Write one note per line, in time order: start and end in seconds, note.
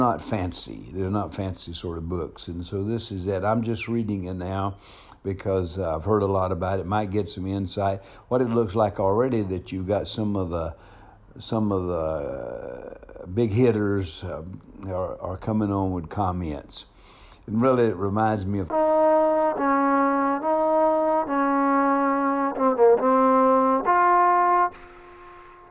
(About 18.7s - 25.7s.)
18.70 19.56 D#4
19.56 20.41 C#4
20.41 21.26 D#4
21.26 22.55 C#4
22.56 22.76 C4
22.76 22.97 A#3
22.98 23.84 C4
23.85 24.71 F4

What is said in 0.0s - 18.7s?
not fancy. They're not fancy sort of books. And so this is that. I'm just reading it now because uh, I've heard a lot about it. Might get some insight. What it looks like already that you've got some of the some of the big hitters uh, are, are coming on with comments. And really, it reminds me of